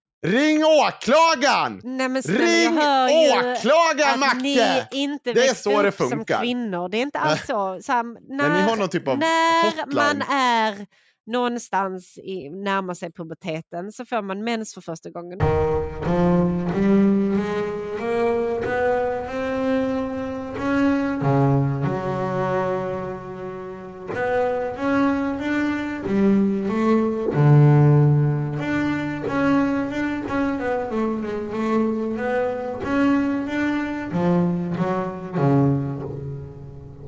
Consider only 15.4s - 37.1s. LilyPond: \new Staff \with { instrumentName = "double bass" } { \time 4/4 \tempo 4 = 93 dis4 f4 g4 gis4 | ais4 b4 c'2 | cis'4 cis4 fis2~ | fis4. b4 cis'4 d'8~ |
d'8 g4 a4 d4.~ | d8 d'4 cis'4 d'8 cis'8 b8 | a8 gis8 a4 b4 cis'4 | d'4 f4 fis4 cis4 | }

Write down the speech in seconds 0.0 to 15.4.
Ring åklagaren! Nej, snälla, Ring åklagaren, Macke! inte Det är så det som funkar. kvinnor. Det är inte alls så. så här, när, ni har någon typ av när hotline. man är någonstans i, närmar sig puberteten så får man mens för första gången.